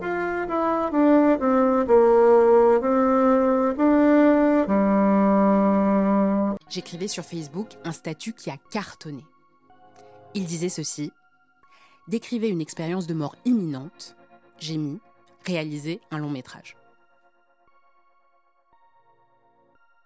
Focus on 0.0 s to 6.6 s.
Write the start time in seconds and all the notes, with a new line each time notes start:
0.00 F4
0.48 E4
0.91 D4
1.39 C4
1.87 A#3
2.80 C4
3.77 D4
4.67 G3